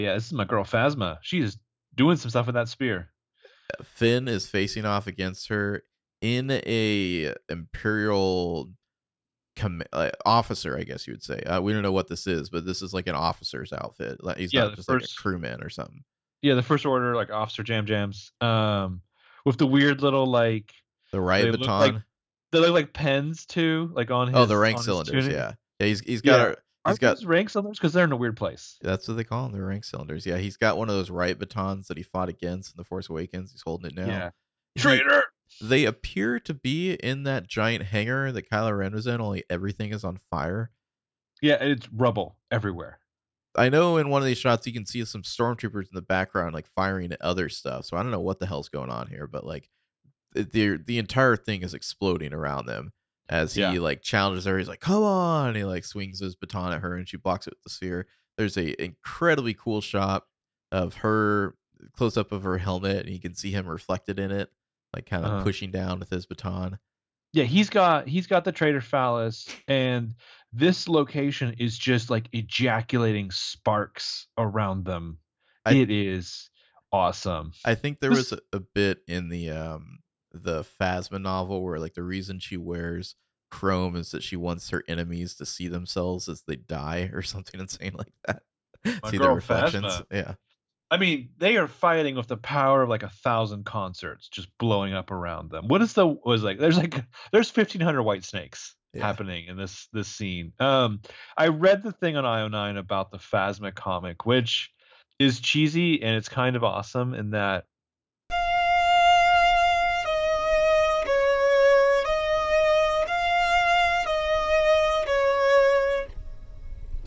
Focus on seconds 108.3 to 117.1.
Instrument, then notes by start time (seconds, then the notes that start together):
violin
108.30 F5
110.05 D#5
111.06 C#5
112.05 D#5
113.07 F5
114.05 D#5
115.05 C#5